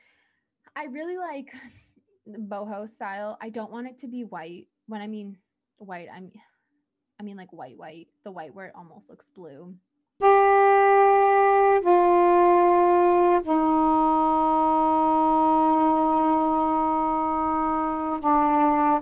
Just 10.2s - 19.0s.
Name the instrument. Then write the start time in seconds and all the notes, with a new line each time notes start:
saxophone
10.20 G4
11.80 F4
13.42 D#4
18.20 D4